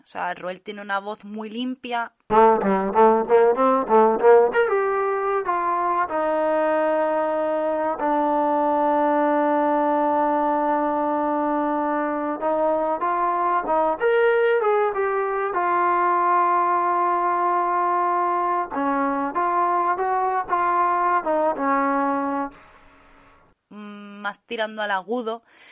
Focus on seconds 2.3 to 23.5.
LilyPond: \new Staff \with { instrumentName = "trombone" } { \time 4/4 \tempo 4 = 95 a8 g8 a8 ais8 c'8 a8 ais8 ais'16 g'16~ | g'4 f'4 dis'2~ | dis'4 d'2.~ | d'1 |
dis'4 f'4 dis'8 ais'4 gis'8 | g'4 f'2.~ | f'2 cis'4 f'4 | fis'8. f'4~ f'16 dis'8 cis'4. | }